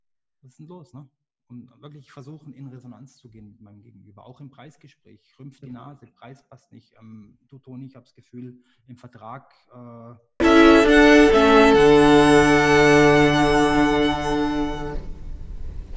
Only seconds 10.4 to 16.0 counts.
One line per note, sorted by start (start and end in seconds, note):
10.40 10.84 C#4
10.40 10.84 E4
10.40 14.93 A4
10.40 10.87 E5
10.84 11.28 D4
10.84 11.31 D4
10.84 11.32 F#5
11.32 11.74 A3
11.32 11.76 C#4
11.32 11.74 E5
11.74 14.93 D3
11.74 14.96 D4
11.74 14.94 F#5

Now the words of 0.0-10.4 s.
Was ist denn los, ne? Und wirklich versuchen, in Resonanz zu gehen mit meinem Gegenüber. Auch im Preisgespräch. Rümpft die Nase, Preis passt nicht. Ähm, du, Toni, ich habe das Gefühl, im Vertrag äh,